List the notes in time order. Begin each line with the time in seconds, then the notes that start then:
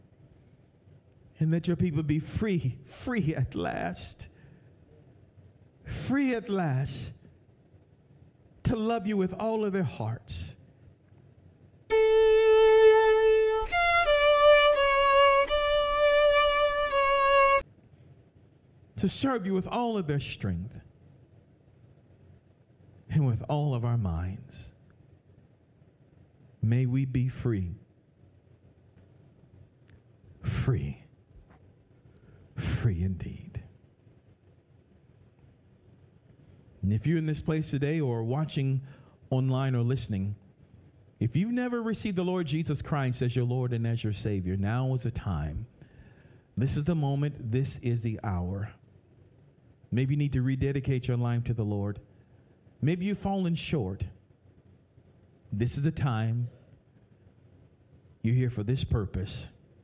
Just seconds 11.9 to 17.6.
11.90 A4
13.71 F5
14.05 D5
14.75 C#5
15.48 D5
16.90 C#5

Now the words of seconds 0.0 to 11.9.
And that your people be free, free at last. Free at last to love you with all of their hearts,